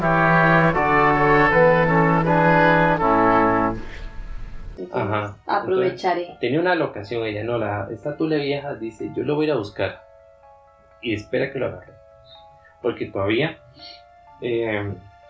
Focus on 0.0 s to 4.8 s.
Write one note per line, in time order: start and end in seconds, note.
0.00 0.75 E3
0.00 0.74 E4
0.00 0.73 G4
0.00 0.75 C#5
0.73 1.51 D3
0.73 1.49 F#4
0.73 2.23 A4
0.73 1.12 D5
1.14 1.50 C#5
1.50 3.02 E3
1.50 1.87 B3
1.50 1.87 B4
1.87 2.24 C#4
1.87 2.24 A4
2.24 2.99 D4
2.24 3.00 G#4
2.24 2.97 B4
2.97 3.77 A2
2.97 3.74 C#4
2.97 3.75 E4
2.97 3.72 A4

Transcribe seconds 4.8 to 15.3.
Entonces, Ajá. aprovecharé. Tenía una locación ella, no, la, esta tule vieja dice, yo lo voy a ir a buscar. Y espera que lo agarre. Porque todavía eh,